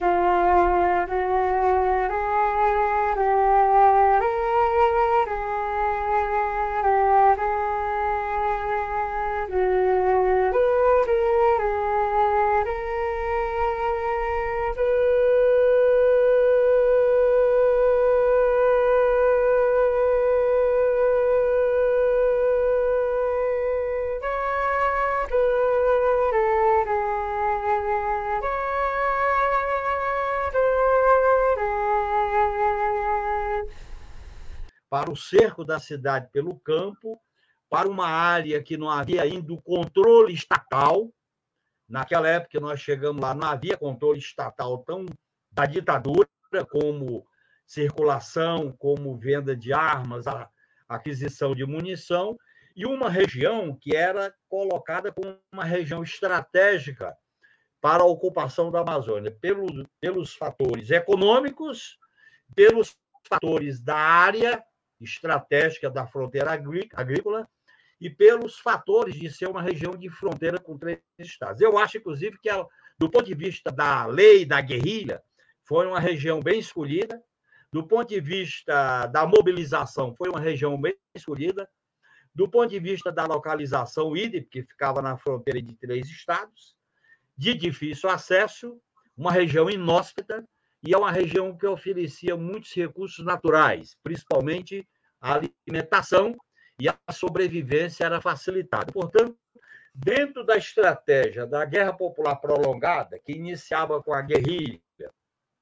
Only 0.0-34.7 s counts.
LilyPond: \new Staff \with { instrumentName = "flute" } { \time 4/4 \tempo 4 = 57 f'4 fis'4 gis'4 g'4 | ais'4 gis'4. g'8 gis'4~ | gis'4 fis'4 b'8 ais'8 gis'4 | ais'2 b'2~ |
b'1~ | b'2. cis''4 | b'4 a'8 gis'4. cis''4~ | cis''4 c''4 gis'2 | }